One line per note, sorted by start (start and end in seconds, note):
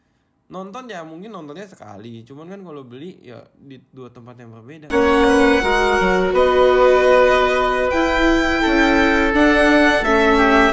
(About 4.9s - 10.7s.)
4.90 5.61 A#3
4.90 5.61 C#4
4.90 5.26 C#5
4.90 6.31 F#5
5.28 5.63 B4
5.61 5.98 G#3
5.61 7.91 F#4
5.61 6.33 A#4
6.00 6.32 F#3
6.32 7.91 B3
6.32 8.61 B4
6.32 7.90 D#5
7.90 9.33 E4
7.90 8.63 E4
7.90 9.31 G5
8.61 9.33 C#4
8.61 10.36 A4
9.33 10.01 D4
9.33 10.04 D4
9.33 10.04 F#5
10.01 10.72 A3
10.01 10.73 C#4
10.01 10.73 E5
10.36 10.72 G4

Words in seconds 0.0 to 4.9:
Nonton ya mungkin nontonnya sekali, cuman kan kalau beli ya di dua tempat yang berbeda